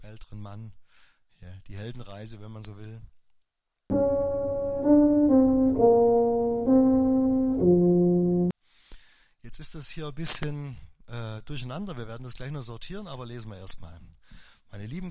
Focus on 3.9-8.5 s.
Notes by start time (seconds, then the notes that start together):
3.90 C#4
4.82 D4
5.28 C4
5.78 A#3
6.66 C4
7.60 F3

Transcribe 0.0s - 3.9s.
älteren Mann, ja, die Heldenreise, wenn man so will.